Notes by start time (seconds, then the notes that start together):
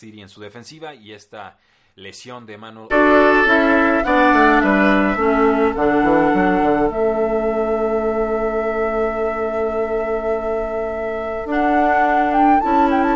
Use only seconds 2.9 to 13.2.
2.90 D4 F#4 A4 D5
3.45 C#4 E4 E5
4.04 B3 D4 D5 F#5
4.32 A3
4.60 G3 B4 E5
5.15 A3 C#4 A4
5.75 D3 D4 F#5
6.02 E3
6.33 F#3
6.61 D3
6.88 A3 C#4 E5
11.45 D4 F#5
12.33 G5
12.60 C#4 E4 A5
12.90 G5
13.03 A5